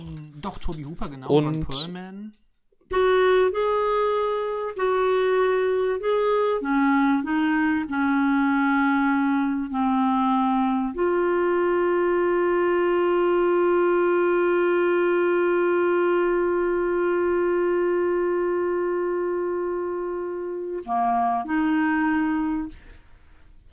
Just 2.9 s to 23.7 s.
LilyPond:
\new Staff \with { instrumentName = "clarinet" } { \time 4/4 \tempo 4 = 97 fis'4 gis'2 fis'4~ | fis'4 gis'4 cis'4 dis'4 | cis'2. c'4~ | c'4 f'2.~ |
f'1~ | f'1~ | f'1~ | f'4 ais4 dis'2 | }